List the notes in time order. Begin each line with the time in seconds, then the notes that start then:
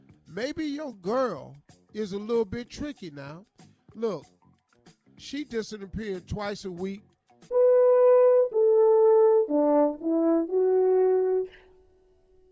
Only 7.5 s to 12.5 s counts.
7.50 B4
8.52 A4
9.48 D4
10.00 E4
10.48 F#4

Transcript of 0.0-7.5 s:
Maybe your girl is a little bit tricky now. Look, she disappeared twice a week,